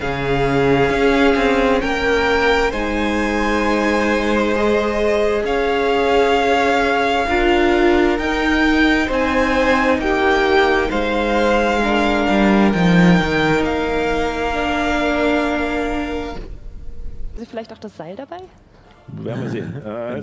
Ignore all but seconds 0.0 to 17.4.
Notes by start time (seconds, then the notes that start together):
0.00 C#3 C#4 G#4 F5
0.89 C#4
1.35 C4
1.80 A#3 A#4 G5
2.70 G#3 D#4 C5 G#5
4.54 G#4 D#5
5.43 C#4 C#5 F5
7.28 D4 F4 A#4
8.18 D#4 G5
9.05 C4 C5
9.12 G#5
9.98 A#3 G4 G5
10.89 G#3 C5 F5
11.82 D4 A#4
12.28 G3
12.72 F3 D#4 G5
13.19 D#3
13.62 A#3 F5
14.52 D4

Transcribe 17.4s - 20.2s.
Sie vielleicht auch das Seil dabei? Werden wir sehen. Wenn